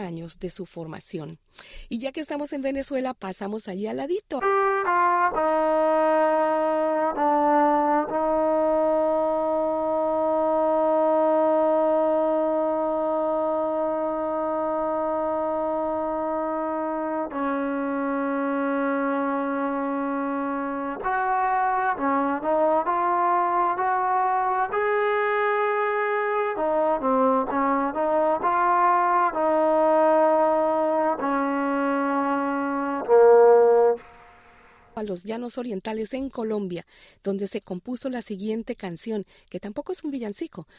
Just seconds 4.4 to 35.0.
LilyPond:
\new Staff \with { instrumentName = "trombone" } { \time 4/4 \tempo 4 = 65 g'8 f'8 dis'2 d'4 | dis'1~ | dis'1~ | dis'2 cis'2~ |
cis'2 fis'4 cis'8 dis'8 | f'4 fis'4 gis'2 | dis'8 c'8 cis'8 dis'8 f'4 dis'4~ | dis'4 cis'2 ais4 | }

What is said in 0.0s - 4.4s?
años de su formación. Y ya que estamos en Venezuela, pasamos allí al ladito,